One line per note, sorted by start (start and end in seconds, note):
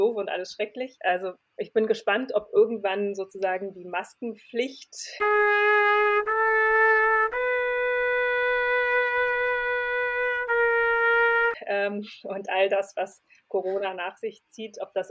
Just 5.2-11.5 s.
5.20 6.25 G#4
6.26 7.31 A4
7.32 10.48 B4
10.48 11.53 A#4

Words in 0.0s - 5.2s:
doof und alles schrecklich. Also ich bin gespannt, ob irgendwann sozusagen die Maskenpflicht